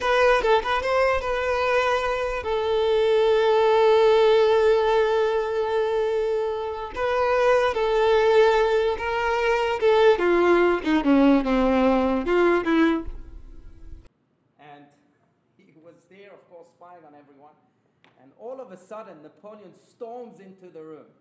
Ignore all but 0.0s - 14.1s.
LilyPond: \new Staff \with { instrumentName = "violin" } { \time 4/4 \tempo 4 = 147 b'4 a'8 b'8 c''4 b'4~ | b'2 a'2~ | a'1~ | a'1~ |
a'4 b'2 a'4~ | a'2 ais'2 | a'4 f'4. dis'8 cis'4 | c'2 f'4 e'4 | }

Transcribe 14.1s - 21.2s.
And he was there, of course, spying on everyone. And all of a sudden, Napoleon storms into the room.